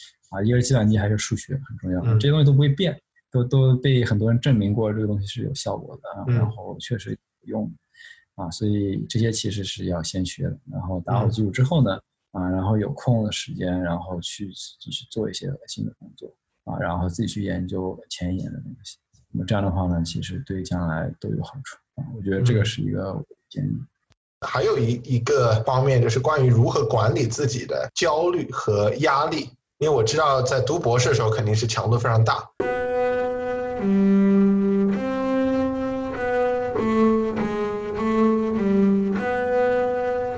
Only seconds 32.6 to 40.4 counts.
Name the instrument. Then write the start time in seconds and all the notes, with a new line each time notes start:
double bass
32.60 B3
33.79 G3
34.95 C4
36.15 B3
36.78 A3
37.39 G#3
37.98 A3
38.57 G3
39.18 B3